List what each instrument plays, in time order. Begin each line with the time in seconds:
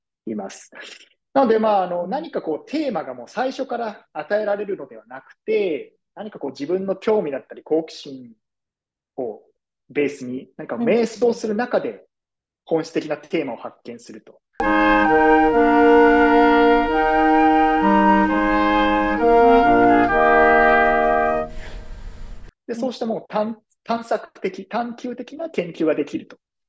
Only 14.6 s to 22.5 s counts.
14.60 bassoon G#3, clarinet D#4, oboe C5, flute G#5
15.04 bassoon D#3, oboe A#4, flute G5
15.51 bassoon A#3, clarinet D4, flute F5
16.87 bassoon D#4, clarinet D#4, flute G5
17.81 bassoon G3, flute A#5
18.27 bassoon G#3, oboe C5, flute G#5
19.17 bassoon A#3, oboe A#4, flute F5
19.39 clarinet C4
19.62 bassoon A#2, clarinet D4
19.88 oboe G#4
20.07 bassoon D#3, clarinet A#3, oboe G4, flute D#5